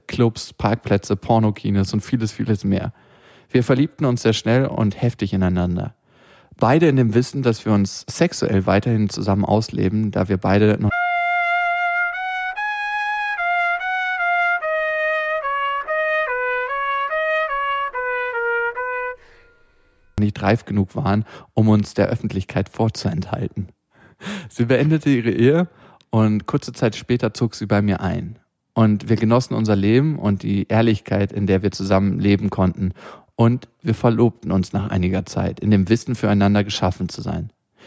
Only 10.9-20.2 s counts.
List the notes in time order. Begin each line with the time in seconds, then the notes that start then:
10.90 F5
12.12 F#5
12.55 G#5
13.37 F5
13.79 F#5
14.18 F5
14.61 D#5
15.41 C#5
15.87 D#5
16.27 B4
16.67 C#5
17.09 D#5
17.48 C#5
17.93 B4
18.33 A#4
18.75 B4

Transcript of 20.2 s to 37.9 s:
nicht reif genug waren, um uns der Öffentlichkeit vorzuenthalten. Sie beendete ihre Ehe und kurze Zeit später zog sie bei mir ein. Und wir genossen unser Leben und die Ehrlichkeit, in der wir zusammen leben konnten und wir verlobten uns nach einiger Zeit, in dem Wissen, füreinander geschaffen zu sein.